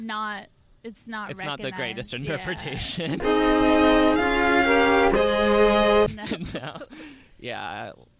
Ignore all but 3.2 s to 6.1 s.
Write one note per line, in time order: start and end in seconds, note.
3.20 4.18 C4
3.20 4.18 D#4
3.20 4.63 G#4
3.20 4.15 D#5
4.15 5.11 C#4
4.15 4.64 F4
4.15 5.10 F5
4.64 5.11 G4
4.64 5.12 A#4
5.11 6.06 G#3
5.11 6.06 G#4
5.11 6.06 C5
5.11 6.06 D#5